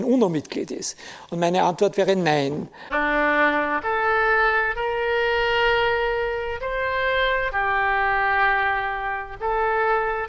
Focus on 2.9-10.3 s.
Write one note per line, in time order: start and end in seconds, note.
2.90 3.81 D4
3.83 4.75 A4
4.75 6.60 A#4
6.60 7.52 C5
7.52 9.36 G4
9.40 10.28 A4